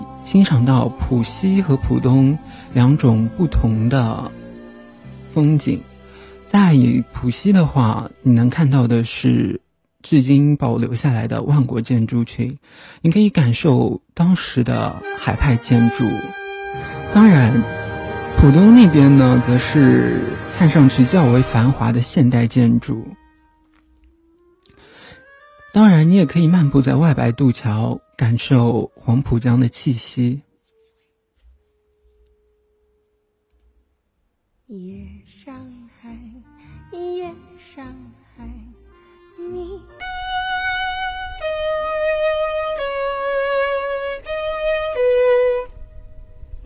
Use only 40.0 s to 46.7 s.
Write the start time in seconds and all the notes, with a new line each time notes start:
40.00 F#5
41.40 D#5
42.78 C#5
44.25 D#5
44.95 B4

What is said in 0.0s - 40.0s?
欣赏到浦西和浦东两种不同的。风景，在浦西的话，你能看到的是至今保留下来的万国建筑群，你可以感受当时的海派建筑。当然，浦东那边呢，则是看上去较为繁华的现代建筑。当然，你也可以漫步在外白渡桥，感受黄浦江的气息。夜你